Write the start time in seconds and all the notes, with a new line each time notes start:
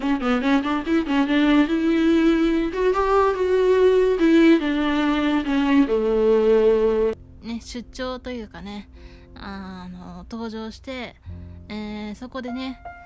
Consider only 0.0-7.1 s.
0.00 C#4
0.20 B3
0.41 C#4
0.63 D4
0.86 E4
1.06 C#4
1.27 D4
1.67 E4
2.72 F#4
2.93 G4
3.34 F#4
4.19 E4
4.60 D4
5.44 C#4
5.87 A3